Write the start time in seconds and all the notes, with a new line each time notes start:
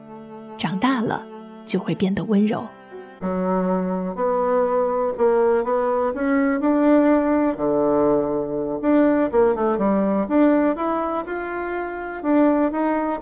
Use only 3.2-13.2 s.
3.21 F#3
4.15 B3
5.17 A#3
5.63 B3
6.14 C#4
6.60 D4
7.57 D3
8.81 D4
9.31 A#3
9.55 A3
9.78 G3
10.28 D4
10.76 E4
11.25 F4
12.22 D4
12.71 D#4